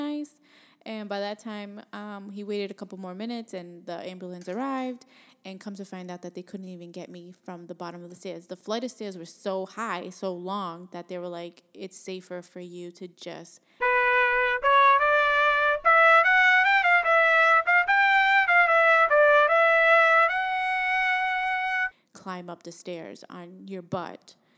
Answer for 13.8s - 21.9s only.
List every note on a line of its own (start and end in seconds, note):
13.81 14.62 B4
14.62 14.99 C#5
14.99 15.80 D5
15.84 16.24 E5
16.24 16.64 F#5
16.65 16.83 G5
16.83 17.03 F5
17.03 17.64 E5
17.66 17.86 F5
17.87 18.47 G5
18.47 18.67 F5
18.67 19.08 E5
19.09 19.48 D5
19.48 20.28 E5
20.28 21.91 F#5